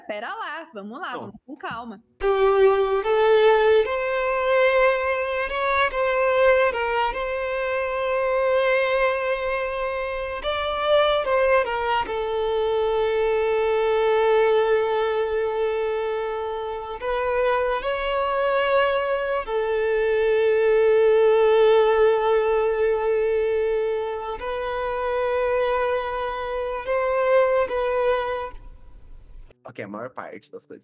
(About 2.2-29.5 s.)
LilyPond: \new Staff \with { instrumentName = "violin" } { \time 4/4 \tempo 4 = 73 g'4 a'4 c''2 | cis''8 c''4 ais'8 c''2~ | c''2 d''4 c''8 ais'8 | a'1~ |
a'2 b'4 cis''4~ | cis''4 a'2.~ | a'2. b'4~ | b'2 c''4 b'4 | }